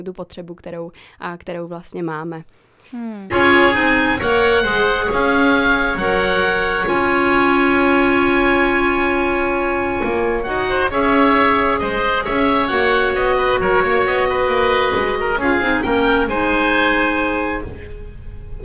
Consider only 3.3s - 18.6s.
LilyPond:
<<
  \new Staff \with { instrumentName = "oboe" } { \time 4/4 \tempo 4 = 134 cis''4 gis''4 fis''2 | f''2 fis''2 | gis''1~ | gis''1 |
fis''4 e''2 dis''4 | e''4 fis''4 dis''4 cis''4 | dis''2. f''4 | g''4 gis''2. | }
  \new Staff \with { instrumentName = "oboe" } { \time 4/4 gis'2 cis''4 c''4 | cis''1~ | cis''1~ | cis''1~ |
cis''8 c''8 cis''2 c''4 | cis''2~ cis''8 b'8 ais'8 cis''8~ | cis''8 b'2 ais'8 gis'4 | ais'4 c''2. | }
  \new Staff \with { instrumentName = "clarinet" } { \time 4/4 f'4 dis'4 ais'4 gis'4~ | gis'2 ais'2 | f'1~ | f'1 |
fis'4 gis'2.~ | gis'4 fis'2.~ | fis'2. f'8 dis'8 | cis'4 dis'2. | }
  \new Staff \with { instrumentName = "double bass" } { \time 4/4 cis'4 c'4 ais4 gis4 | cis'2 fis2 | cis'1~ | cis'2. ais4 |
dis'4 cis'2 gis4 | cis'4 ais4 b4 fis8 ais8 | b4 ais4 gis4 cis'8 c'8 | ais4 gis2. | }
>>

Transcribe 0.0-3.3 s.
tu potřebu, kterou, kterou vlastně máme. Hmm.